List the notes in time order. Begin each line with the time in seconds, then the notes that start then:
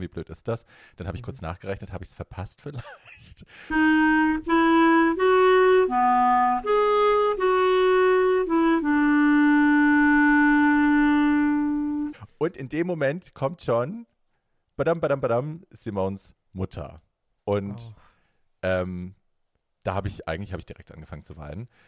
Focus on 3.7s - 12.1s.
3.70 D#4
4.46 E4
5.15 F#4
5.88 B3
6.63 G#4
7.37 F#4
8.46 E4
8.81 D4